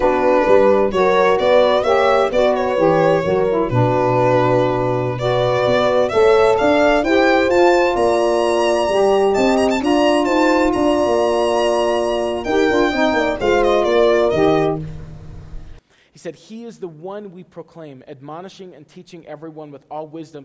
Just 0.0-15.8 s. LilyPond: <<
  \new Staff \with { instrumentName = "violin" } { \time 4/4 \tempo 4 = 130 b'2 cis''4 d''4 | e''4 d''8 cis''2~ cis''8 | b'2.~ b'16 d''8.~ | d''4~ d''16 e''4 f''4 g''8.~ |
g''16 a''4 ais''2~ ais''8.~ | ais''16 a''8 ais''16 a''16 ais''4 a''4 ais''8.~ | ais''2. g''4~ | g''4 f''8 dis''8 d''4 dis''4 | }
  \new Staff \with { instrumentName = "horn" } { \time 4/4 fis'4 b'4 ais'4 b'4 | cis''4 b'2 ais'4 | fis'2.~ fis'16 b'8.~ | b'4~ b'16 cis''4 d''4 c''8.~ |
c''4~ c''16 d''2~ d''8.~ | d''16 dis''4 d''4 c''4 d''8.~ | d''2. ais'4 | dis''8 d''8 c''4 ais'2 | }
  \new Staff \with { instrumentName = "saxophone" } { \time 4/4 d'2 fis'2 | g'4 fis'4 g'4 fis'8 e'8 | d'2.~ d'16 fis'8.~ | fis'4~ fis'16 a'2 g'8.~ |
g'16 f'2. g'8.~ | g'4~ g'16 f'2~ f'8.~ | f'2. g'8 f'8 | dis'4 f'2 g'4 | }
  \new Staff \with { instrumentName = "tuba" } { \time 4/4 b4 g4 fis4 b4 | ais4 b4 e4 fis4 | b,1~ | b,16 b4 a4 d'4 e'8.~ |
e'16 f'4 ais2 g8.~ | g16 c'4 d'4 dis'4 d'8. | ais2. dis'8 d'8 | c'8 ais8 gis4 ais4 dis4 | }
>>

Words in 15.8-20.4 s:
He said, He is the one we proclaim, admonishing and teaching everyone with all wisdom,